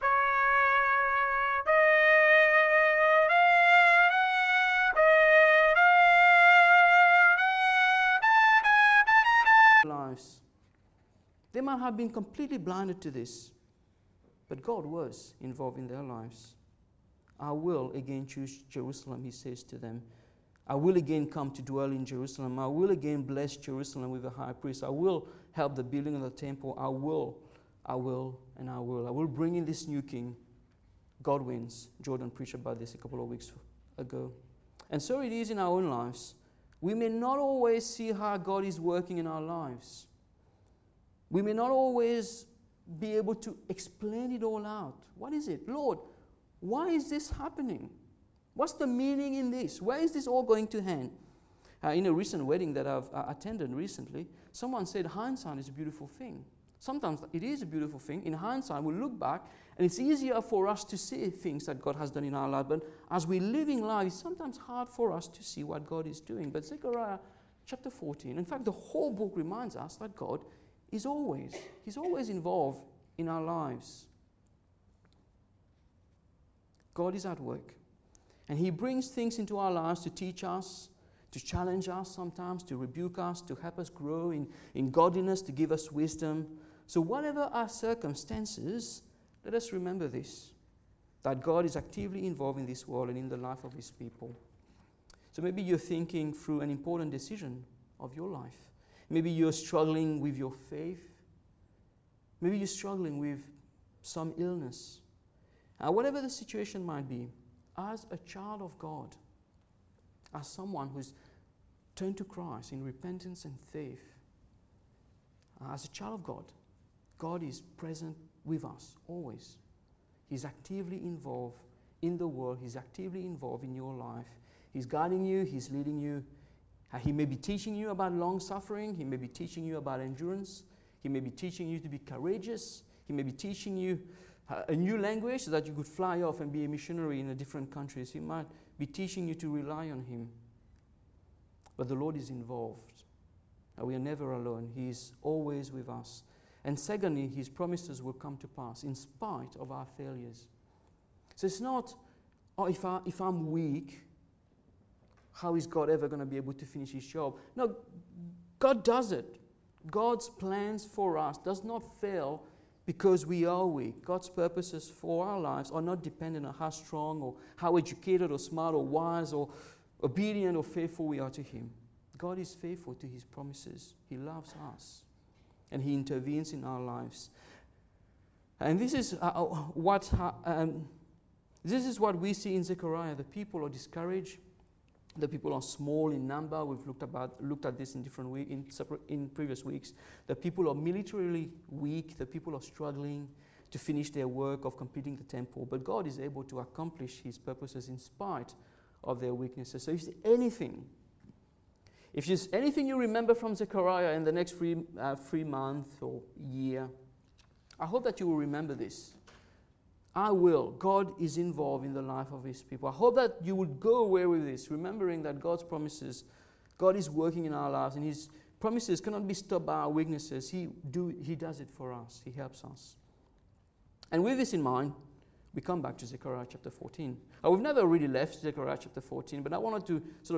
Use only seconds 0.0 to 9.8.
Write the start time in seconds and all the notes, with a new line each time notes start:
0.01 C#5
1.65 D#5
3.28 F5
4.10 F#5
4.95 D#5
5.75 F5
7.37 F#5
8.21 A5
8.63 G#5
9.06 A5
9.24 A#5
9.45 A5